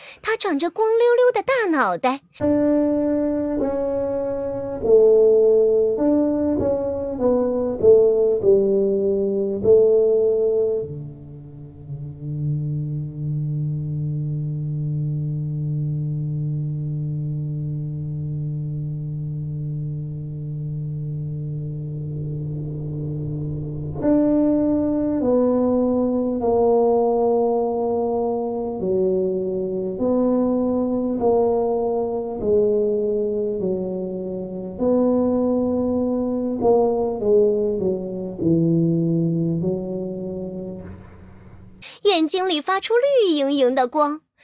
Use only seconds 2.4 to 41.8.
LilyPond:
\new Staff \with { instrumentName = "tuba" } { \time 4/4 \tempo 4 = 50 d'4 cis'4 a4 d'8 cis'8 | b8 a8 g4 a4 d4~ | d1~ | d1~ |
d2 d'4 b4 | ais2 fis4 b4 | ais4 gis4 fis4 b4~ | b8 ais8 gis8 fis8 e4 fis4 | }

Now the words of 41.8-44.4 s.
眼睛里发出绿莹莹的光，